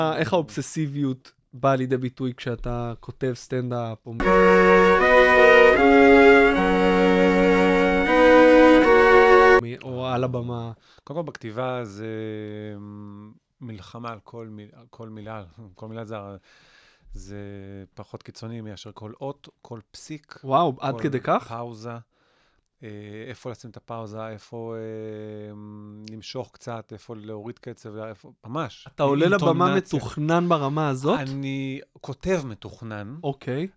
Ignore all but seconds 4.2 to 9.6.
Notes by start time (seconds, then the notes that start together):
4.20 F#3 F#4 A#4 C#5
4.97 B3 B4 D#5
5.36 A#4
5.75 C#4 G#4 F5
6.54 F#3 A#4 F#5
8.05 B3 D#4 B4
8.83 A#3 F#4 C#5